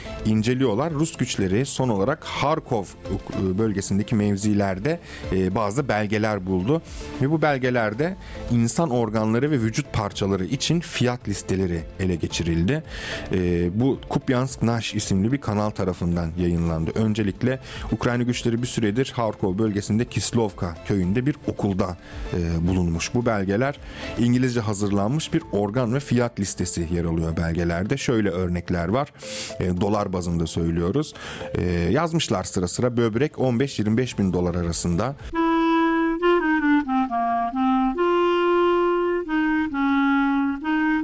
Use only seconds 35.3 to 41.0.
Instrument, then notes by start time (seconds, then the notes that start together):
clarinet
35.32 E4
36.20 F4
36.40 D#4
36.60 D4
36.85 C4
37.08 A#3
37.51 C4
37.95 F4
39.25 D#4
39.69 C#4
40.61 D#4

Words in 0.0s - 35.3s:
inceliyorlar. Rus güçleri son olarak Harkov bölgesindeki mevzilerde e, bazı belgeler buldu. Ve bu belgelerde insan organları ve vücut parçaları için fiyat listeleri ele geçirildi. E, bu Kupyansk Nash isimli bir kanal tarafından yayınlandı. Öncelikle Ukrayna güçleri bir süredir Harkov bölgesinde Kislovka köyünde bir okulda bulunmuş. Bu belgeler İngilizce hazırlanmış bir organ ve fiyat listesi yer alıyor belgelerde. Şöyle örnekler var. Dolar bazında söylüyoruz. Yazmışlar sıra sıra böbrek 15-25 bin dolar arasında,